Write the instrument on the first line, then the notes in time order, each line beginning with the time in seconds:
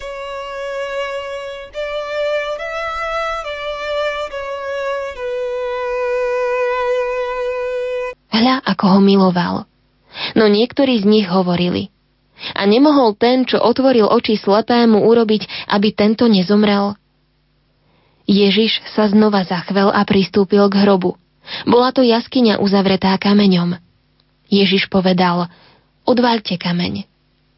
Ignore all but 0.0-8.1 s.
violin
0.00 C#5
1.73 D5
2.58 E5
3.44 D5
4.30 C#5
5.15 B4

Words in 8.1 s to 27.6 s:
hľa, ako ho miloval. No niektorí z nich hovorili, a nemohol ten, čo otvoril oči slepému, urobiť, aby tento nezomrel? Ježiš sa znova zachvel a pristúpil k hrobu. Bola to jaskyňa uzavretá kameňom. Ježiš povedal, odvaľte kameň.